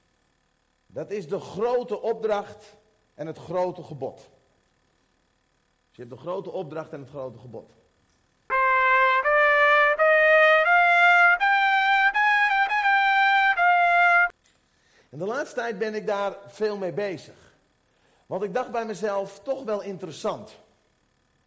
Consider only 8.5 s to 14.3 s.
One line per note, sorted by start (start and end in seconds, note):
8.50 9.22 C5
9.23 9.95 D5
9.98 10.64 D#5
10.64 11.37 F5
11.39 12.11 G5
12.13 12.49 G#5
12.49 12.67 G5
12.68 12.83 G#5
12.83 13.55 G5
13.56 14.29 F5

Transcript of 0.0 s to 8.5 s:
Dat is de grote opdracht en het grote gebod. Dus je hebt de grote opdracht en het grote gebod.